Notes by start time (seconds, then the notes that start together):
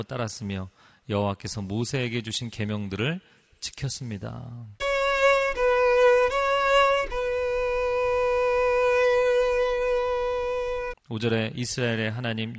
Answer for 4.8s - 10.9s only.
4.80 C#5
5.55 B4
6.30 C#5
7.10 B4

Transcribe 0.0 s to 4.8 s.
따랐으며 여호와께서 모세에게 주신 계명들을 지켰습니다.